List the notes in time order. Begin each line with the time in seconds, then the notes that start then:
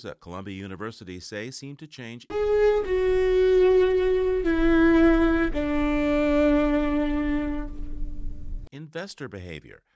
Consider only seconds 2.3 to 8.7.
2.30 G#4
2.85 F#4
4.44 E4
5.53 D4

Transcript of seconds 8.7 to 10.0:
investor behavior,